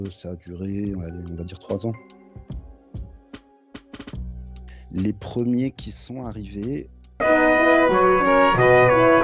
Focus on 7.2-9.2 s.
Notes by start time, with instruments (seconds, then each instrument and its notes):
7.20 double bass B3, horn D#4, violin B4, trumpet D#5
7.57 horn E4
7.87 double bass F#3, horn F#4, trumpet C#5
8.19 horn C#4, violin A#4
8.55 double bass B2, horn F#4, trumpet D#5
8.61 violin B4
8.89 horn E4, trumpet C#5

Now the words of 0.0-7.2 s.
euh, ça a duré, on va dire trois ans. Les premiers qui sont arrivés